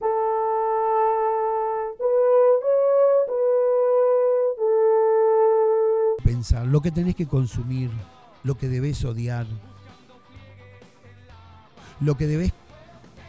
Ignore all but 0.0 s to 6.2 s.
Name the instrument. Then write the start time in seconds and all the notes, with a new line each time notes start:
horn
0.01 A4
1.99 B4
2.61 C#5
3.28 B4
4.57 A4